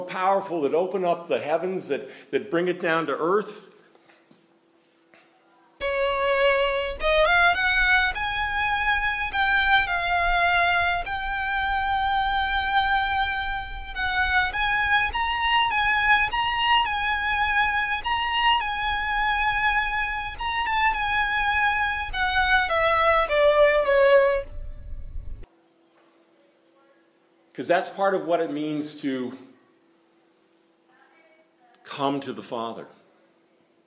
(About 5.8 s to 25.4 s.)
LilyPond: \new Staff \with { instrumentName = "violin" } { \time 4/4 \tempo 4 = 103 cis''2 dis''8 f''8 fis''4 | gis''2 g''4 f''4~ | f''4 g''2.~ | g''2 fis''4 gis''4 |
ais''4 gis''4 ais''4 gis''4~ | gis''4 ais''4 gis''2~ | gis''4 ais''8 a''8 gis''2 | fis''4 e''4 d''4 cis''4 | }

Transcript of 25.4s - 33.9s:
Because that's part of what it means to come to the Father